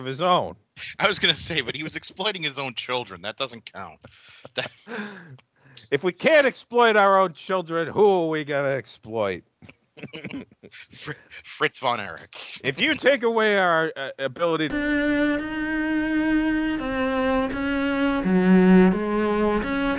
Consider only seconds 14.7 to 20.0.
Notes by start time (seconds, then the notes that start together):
14.70 D4
15.39 D#4
16.79 C4
17.52 C#4
18.24 F#3
18.92 G#3
19.63 C#4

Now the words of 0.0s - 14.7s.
his own. I was gonna say, but he was exploiting his own children. That doesn't count. That, If we can't exploit our own children, who are we gonna exploit? Fritz von Erich. If you take away our uh, ability